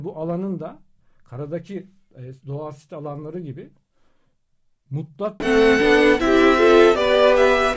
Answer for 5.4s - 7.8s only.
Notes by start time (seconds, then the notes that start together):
5.40 A3 C4 A4 F#5
5.79 B3 D4
6.19 C4 E4 G4 E5
6.57 F4 A4
6.94 B3 G4 B4 D5
7.36 E5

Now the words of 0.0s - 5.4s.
bu alanın da karadaki e, doğal sit alanları gibi mutlak